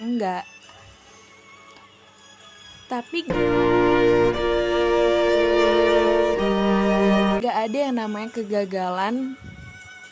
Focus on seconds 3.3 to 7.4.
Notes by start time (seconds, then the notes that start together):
3.30 A#2 D4 F4 A#4
4.33 A#3 F4 A#4 D5
5.31 A3
6.36 G3 G4 D#5